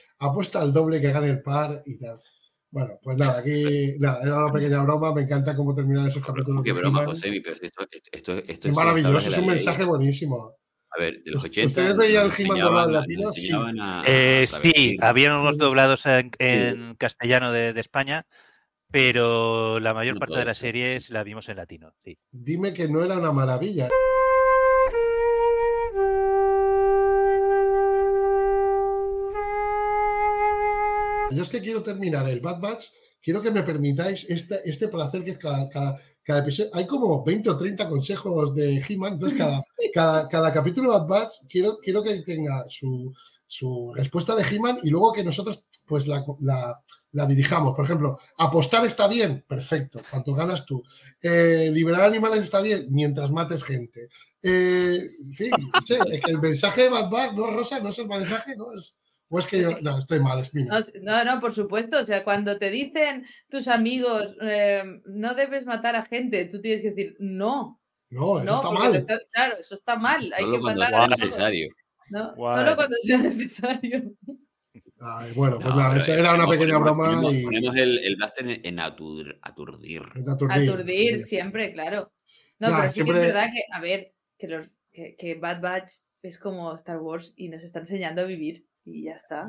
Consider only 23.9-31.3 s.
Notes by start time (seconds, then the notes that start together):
23.90 C5
24.91 A#4
25.90 G4
29.33 G#4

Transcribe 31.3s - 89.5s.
Yo es que quiero terminar el Bad Batch. Quiero que me permitáis este, este placer que cada, cada episodio. Hay como 20 o 30 consejos de He-Man. Entonces, cada, cada, cada capítulo de Bad quiero, quiero que tenga su, su respuesta de He-Man y luego que nosotros pues la, la- la dirijamos. Por ejemplo, apostar está bien, perfecto, cuanto ganas tú. Eh, liberar animales está bien, mientras mates gente. Eh, en fin, que el mensaje de Bad Batch, ¿no, Rosa? ¿No es el mensaje? ¿No? Es, o es que yo, no, estoy mal, es mi No, no, no, por supuesto. O sea, cuando te dicen tus amigos, eh, no debes matar a gente, tú tienes que decir, no. No, eso no, está mal. está- claro, eso está mal. Hay Solo que cuando matar sea necesario. ¿no? Solo cuando sea necesario. Ay, bueno, pues No, nada, pero eso es era una pequeña ponemos- broma ponemos- y. Ponemos el, el blaster en, en atur- aturdir. aturdir. Aturdir siempre, claro. No, Nah, pero sí siempre- que es verdad que, a ver, que, los, que, que Bad Batch es como Star Wars y nos está enseñando a vivir y ya está.